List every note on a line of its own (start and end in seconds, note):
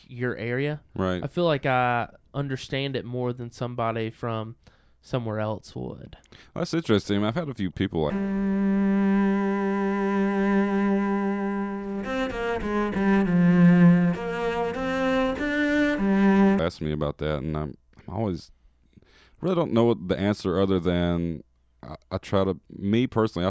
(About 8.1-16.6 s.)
8.10 12.04 G3
12.04 12.30 C4
12.30 12.60 A#3
12.62 12.92 G#3
12.95 13.25 G3
13.25 14.14 F3
14.14 14.74 A#3
14.74 15.35 C4
15.38 15.98 D4
15.98 16.58 G3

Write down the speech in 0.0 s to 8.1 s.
your area right. I feel like I understand it more than somebody from somewhere else would That's interesting. I've had a few people